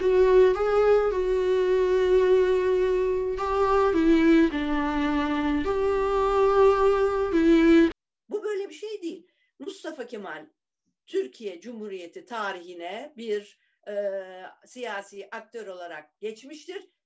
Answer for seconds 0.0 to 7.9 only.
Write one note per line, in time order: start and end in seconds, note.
0.00 0.54 F#4
0.54 1.11 G#4
1.11 3.37 F#4
3.37 3.93 G4
3.93 4.50 E4
4.51 5.64 D4
5.64 7.32 G4
7.32 7.89 E4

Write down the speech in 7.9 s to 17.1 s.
Bu böyle bir şey değil. Mustafa Kemal Türkiye Cumhuriyeti tarihine bir e, siyasi aktör olarak geçmiştir.